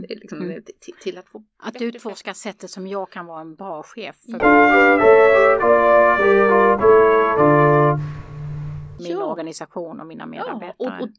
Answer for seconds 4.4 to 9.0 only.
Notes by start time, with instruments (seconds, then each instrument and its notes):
4.40 tuba D4, trombone F4, horn A4, trumpet F5
4.69 trombone G4, horn B4
4.97 tuba A3, trombone A4, horn C#5, trumpet E5
5.34 trombone G4
5.59 tuba A#3, trombone F4, trumpet D5, horn D5
6.17 tuba G3, trombone G4, horn A#4
6.49 trombone F4
6.79 tuba A3, trombone E4, horn A4, trumpet C#5
7.37 tuba D3, trombone F4, trumpet D5